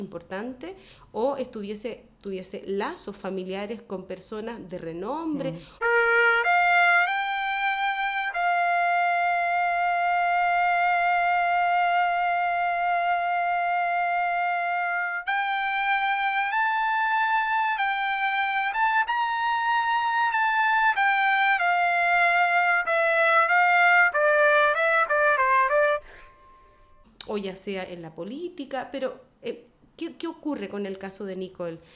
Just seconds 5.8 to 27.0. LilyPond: \new Staff \with { instrumentName = "trumpet" } { \time 4/4 \tempo 4 = 95 ais'4 f''4 g''2 | f''1~ | f''1~ | f''2. g''4~ |
g''4 a''2 g''4~ | g''8 a''8 ais''2 a''4 | g''4 f''2 e''4 | f''4 d''4 e''8 d''8 c''8 d''8 | }